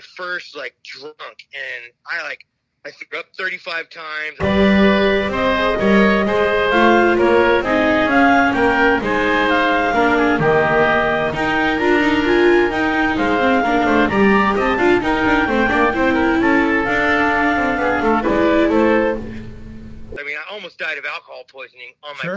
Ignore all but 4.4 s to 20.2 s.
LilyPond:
<<
  \new Staff \with { instrumentName = "clarinet" } { \time 4/4 \tempo 4 = 130 d''2 dis''2~ | dis''4 f''4 cis''4 dis''4 | f''4 g''4 gis''4 f''4~ | f''4 dis''2 g''4 |
ais''4 gis''4 g''4 f''4~ | f''4 ais''4 a''4 g''4~ | g''2 a''4 f''4~ | f''2 d''4 c''4 | }
  \new Staff \with { instrumentName = "oboe" } { \time 4/4 b'2 c''4 cis''4 | c''2 ais'4 gis'4~ | gis'4 ais'4 c''2 | ais'8 gis'8 g'2 ais'4~ |
ais'2. c''4 | ais'8 c''8 d''4 dis''8 f''8 ais'4 | c''8 d''8 c''8 ais'8 a'2~ | a'4 gis'8 a'8 b'4 a'4 | }
  \new Staff \with { instrumentName = "viola" } { \time 4/4 g'2~ g'8 gis'8 ais'4 | gis'4 f'2 dis'4 | cis'2 dis'2 | d'4 ais2 dis'4 |
f'8 dis'8 f'4 dis'4. c'8 | d'4 g'4. f'8 dis'4 | c'8 d'8 e'2 d'4~ | d'2 e'2 | }
  \new Staff \with { instrumentName = "double bass" } { \time 4/4 g2 c'4 g4 | gis4 a4 ais4 c'4 | cis'4 ais4 gis2 | ais4 dis2 dis'4 |
d'2 dis'4 gis4 | ais8 a8 g4 c'8 d'8 dis'8 d'8 | a8 ais8 c'4 cis'4 d'4~ | d'8 c'8 b8 a8 gis4 a4 | }
>>